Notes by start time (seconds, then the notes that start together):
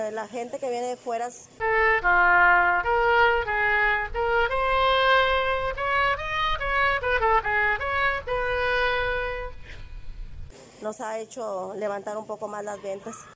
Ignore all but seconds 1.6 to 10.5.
1.60 A4
2.02 F4
2.84 A#4
3.45 G#4
4.14 A#4
4.49 C5
5.76 C#5
6.17 D#5
6.59 C#5
7.01 B4
7.20 A4
7.43 G#4
7.79 C#5
8.26 B4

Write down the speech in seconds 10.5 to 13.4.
nos ha hecho levantar un poco más las ventas.